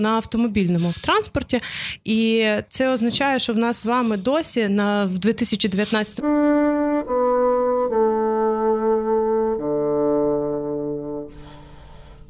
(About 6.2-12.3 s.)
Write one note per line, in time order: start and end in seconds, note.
6.20 7.05 D4
7.06 7.89 B3
7.89 9.57 A3
9.57 11.26 D3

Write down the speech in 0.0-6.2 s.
на автомобільному транспорті, і це означає, що в нас з вами досі на в 2019